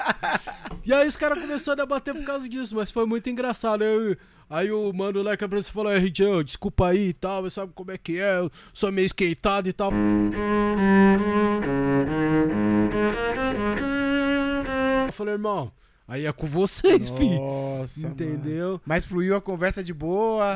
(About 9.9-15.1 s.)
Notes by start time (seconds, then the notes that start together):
9.90 G#2
10.34 G#3
10.77 G3
11.19 G#3
11.65 C#3
12.06 D#3
12.51 G#2
12.92 G#3
13.13 A#3
13.35 C4
13.55 G#3
13.79 C#4
14.66 C4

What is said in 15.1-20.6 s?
Eu falei, irmão. Aí é com vocês, Nossa, filho. Nossa, entendeu? Mano. Mas fluiu a conversa de boa.